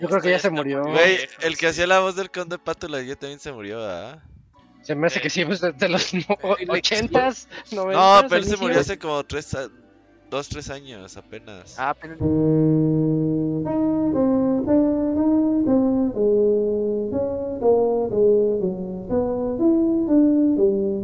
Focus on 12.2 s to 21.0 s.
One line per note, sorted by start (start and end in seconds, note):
12.20 13.65 D#3
13.65 14.13 D#4
14.13 14.62 C4
14.66 15.15 D4
15.15 15.64 D#4
15.66 16.14 C4
16.14 17.11 G#3
17.11 17.60 C#4
17.61 18.10 A#3
18.10 18.60 G#3
18.60 19.09 F#3
19.09 19.58 B3
19.58 20.07 E4
20.07 20.56 D4
20.57 21.04 G3